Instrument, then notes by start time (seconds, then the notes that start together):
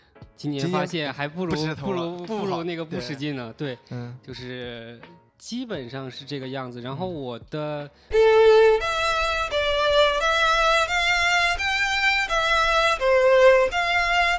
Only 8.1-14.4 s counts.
violin
8.12 A4
8.80 E5
9.51 D5
10.20 E5
10.87 F5
11.58 G5
12.29 E5
12.99 C5
13.71 F5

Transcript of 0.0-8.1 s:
今年发现还不如不如不如那个不使劲呢，对，就是。基本上是这个样子。然后我的